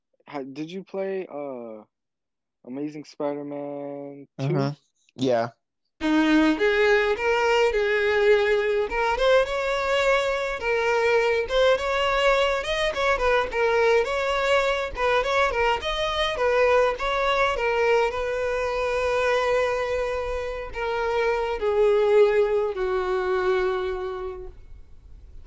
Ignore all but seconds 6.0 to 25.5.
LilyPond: \new Staff \with { instrumentName = "violin" } { \time 4/4 \tempo 4 = 104 dis'4 gis'4 ais'4 gis'4~ | gis'4 ais'8 c''8 cis''2 | ais'4. c''8 cis''4. dis''8 | cis''8 b'8 ais'4 cis''4. b'8 |
cis''8 ais'8 dis''4 b'4 cis''4 | ais'4 b'2.~ | b'4. ais'4. gis'4~ | gis'4 fis'2. | }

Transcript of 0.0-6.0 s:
did you play uh, Amazing Spider-Man 2? Mhm. Yeah,